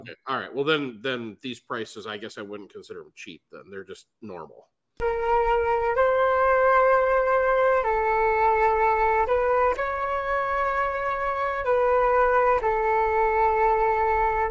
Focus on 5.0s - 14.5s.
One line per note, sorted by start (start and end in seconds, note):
5.00 5.95 A#4
5.95 7.84 C5
7.84 9.26 A4
9.26 9.74 B4
9.77 11.65 C#5
11.65 12.60 B4
12.61 14.50 A4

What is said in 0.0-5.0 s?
Okay. All right. Well, then, then these prices, I guess I wouldn't consider them cheap. Then they're just normal.